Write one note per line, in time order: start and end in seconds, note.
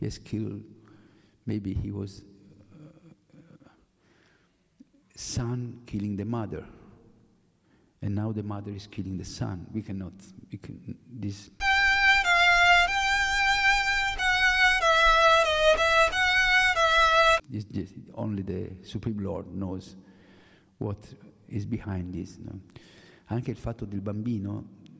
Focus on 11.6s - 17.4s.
11.60 12.24 G5
12.24 12.87 F5
12.87 14.16 G5
14.18 14.81 F#5
14.81 15.44 E5
15.44 15.76 D#5
15.77 16.09 E5
16.12 16.75 F#5
16.75 17.39 E5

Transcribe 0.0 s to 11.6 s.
has killed, maybe he was uh, son killing the mother, and now the mother is killing the son. We cannot. We can, this,